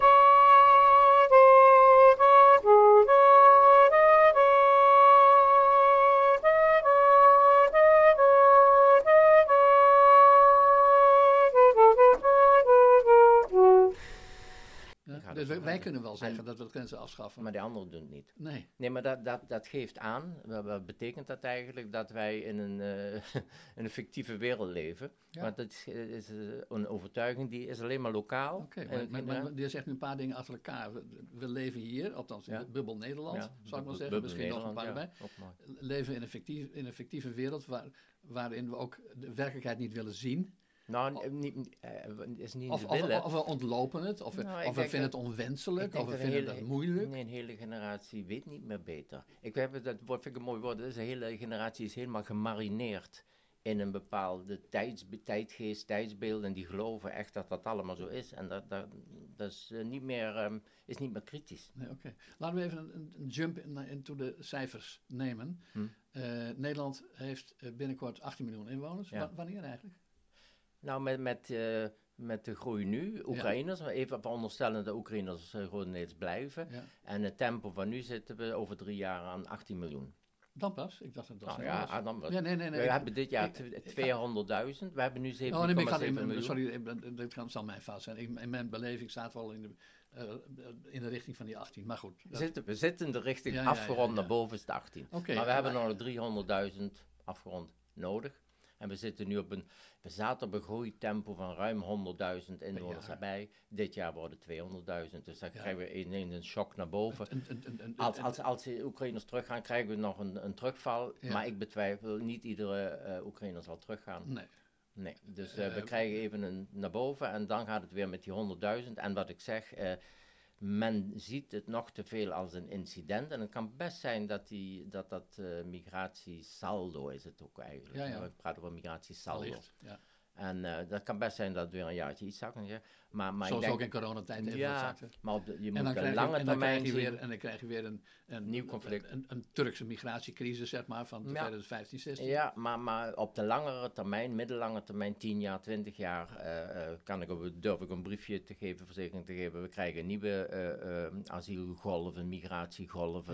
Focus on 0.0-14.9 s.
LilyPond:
\new Staff \with { instrumentName = "saxophone" } { \time 4/4 \tempo 4 = 138 cis''2. c''4~ | c''4 cis''4 gis'4 cis''4~ | cis''4 dis''4 cis''2~ | cis''2~ cis''8. dis''4 cis''16~ |
cis''4.~ cis''16 dis''4 cis''4~ cis''16~ | cis''8. dis''4 cis''2~ cis''16~ | cis''2~ cis''8 b'8 a'8 b'8 | cis''4 b'4 ais'4 fis'4 | }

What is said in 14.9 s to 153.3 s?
Ja? Dus wij, kunnen wel zeggen En- dat we de grenzen afschaffen. Maar die anderen doen het niet. nee. Nee, maar dat, dat, dat geeft aan, wat, betekent dat eigenlijk? Dat wij in een, eh, een fictieve wereld leven. Ja. Want dat is, eh, een overtuiging die is alleen maar lokaal. Oké, maar, maar, en- maar je zegt nu een paar dingen achter elkaar. We, leven hier, althans in Ja. de bubbel Nederland, zou ik maar zeggen. Misschien nog een paar bij. Leven in een, fictief, in een fictieve wereld waar, waarin we ook de werkelijkheid niet willen zien. Nou, niet, eh, is niet Of, willen. of we ontlopen het, of we, Nou, of vinden dat- het onwenselijk, of we dat vinden hele- het moeilijk. Nee, een hele generatie weet niet meer beter. Ik heb, dat vind ik een mooi woord. Dus een hele generatie is helemaal gemarineerd in een bepaalde tijds, tijdgeest, tijdsbeeld. En die geloven echt dat dat allemaal zo is. En dat, dat, dat is, eh, niet meer, ehm, is niet meer kritisch. Nee, oké. Laten we even een, een- jump in, into de cijfers nemen. Hm. Eh, Nederland heeft eh, binnenkort 18 miljoen inwoners. Ja. Wa- wanneer eigenlijk? Nou, met, met, uh, met de groei nu, Oekraïners, ja. even veronderstellen dat Oekraïners uh, grotendeels blijven. Ja. En het tempo van nu zitten we over drie jaar aan 18 miljoen. Dan pas? Ik dacht dat dat nou, ja, was. dan pas. Ja, nee, nee, nee. We hebben dit jaar 200.000, we hebben nu 7,7 oh, nee, miljoen. Sorry, dit zal mijn fout zijn. In mijn beleving staat wel in de, uh, in de richting van die 18, maar goed. Dat... Zitten, we zitten in de richting ja, afgerond naar boven is het 18. Okay, maar we hebben nog 300.000 afgerond nodig. En we zitten nu op een, we zaten op een groeitempo van ruim 100.000 inwoners erbij. Dit jaar worden 200.000, dus dan krijgen we ineens een shock naar boven. als, als, als de Oekraïners teruggaan, krijgen we nog een, een terugval. Maar ik betwijfel, niet iedere uh, Oekraïner zal teruggaan. Nee. Nee, dus uh, we krijgen even een naar boven en dan gaat het weer met die 100.000. En wat ik zeg, uh, men ziet het nog te veel als een incident. En het kan best zijn dat die, dat, dat uh, migratiesaldo is het ook eigenlijk. Ja, ja. We praten over migratiesaldo. ja. En uh, dat kan best zijn dat het weer een jaartje iets zakt. Maar, maar Zoals denk, ook in coronatijd even ja, zakte. maar op de, je moet een lange je, termijn je weer, En dan krijg je weer een, een nieuw conflict. Een, een, een, Turkse migratiecrisis, zeg maar, van 2015, 16. Ja, maar, maar op de langere termijn, middellange termijn, 10 jaar, 20 jaar, uh, uh, kan ik, durf ik een briefje te geven, verzekering te geven. We krijgen nieuwe asielgolven, migratiegolven.